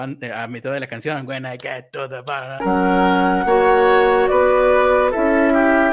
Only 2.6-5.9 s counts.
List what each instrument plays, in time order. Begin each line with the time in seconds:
2.60 bassoon F#3, clarinet C#4, oboe A#4, flute F#5
3.45 bassoon A#3, clarinet F#4, oboe C#5
4.27 bassoon B3, oboe B4, flute D5
5.11 bassoon C#4, clarinet E4, oboe A4, flute E5
5.53 oboe G4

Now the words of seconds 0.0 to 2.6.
a, a, mitad de la canción. When I get to the bottom,